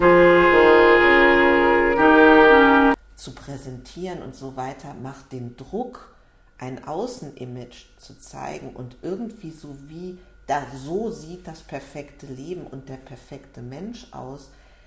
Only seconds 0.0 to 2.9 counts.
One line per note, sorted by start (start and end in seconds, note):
0.00 0.48 F3
0.00 1.96 F4
0.00 1.96 G#4
0.00 0.99 C5
0.51 1.00 D#3
0.99 1.98 C#3
0.99 2.94 A#4
1.96 2.94 D#3
1.96 2.46 D#4
1.96 2.94 G4
2.48 2.94 C#4